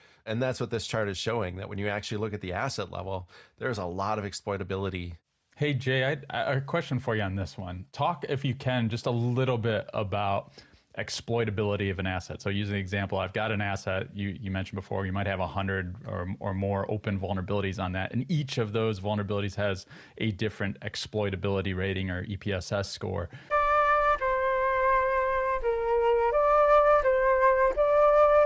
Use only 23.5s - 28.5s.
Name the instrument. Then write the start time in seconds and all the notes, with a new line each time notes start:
flute
23.50 D5
24.19 C5
25.62 A#4
26.31 D5
27.03 C5
27.76 D5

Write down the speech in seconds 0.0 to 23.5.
and that's what this chart is showing that when you actually look at the asset level, there's a lot of exploitability. Hey, Jay, I, I, a question for you on this one. Talk, if you can, just a little bit about exploitability of an asset. So, using an example, I've got an asset you, you mentioned before, you might have 100 or, or more open vulnerabilities on that. And each of those vulnerabilities has a different exploitability rating or EPSS score.